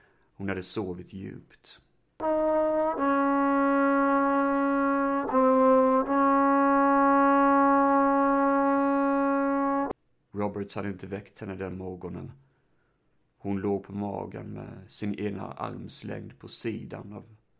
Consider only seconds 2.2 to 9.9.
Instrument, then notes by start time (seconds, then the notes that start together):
trombone
2.20 D#4
2.97 C#4
5.30 C4
6.05 C#4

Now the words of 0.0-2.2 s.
Hon hade sovit djupt.